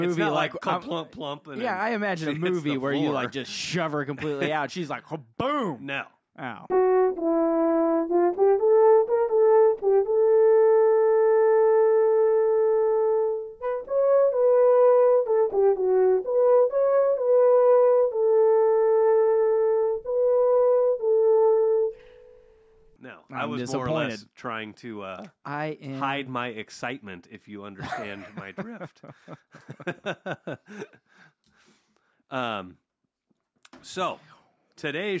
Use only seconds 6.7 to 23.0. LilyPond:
\new Staff \with { instrumentName = "horn" } { \time 4/4 \tempo 4 = 126 fis'4 e'2 f'8 g'8 | a'4 ais'8 a'4 g'8 a'4~ | a'1~ | a'2~ a'8 b'8 cis''4 |
b'2 a'8 g'8 fis'4 | b'4 cis''4 b'2 | a'1 | b'2 a'2 | }